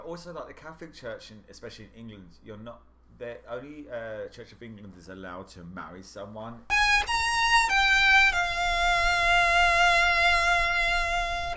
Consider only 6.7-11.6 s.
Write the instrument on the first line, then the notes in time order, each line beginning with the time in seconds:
violin
6.70 G#5
7.07 A#5
7.69 G5
8.32 F5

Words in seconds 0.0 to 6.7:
Also, like the Catholic Church, and especially in England, you're not. The only uh, Church of England is allowed to marry someone.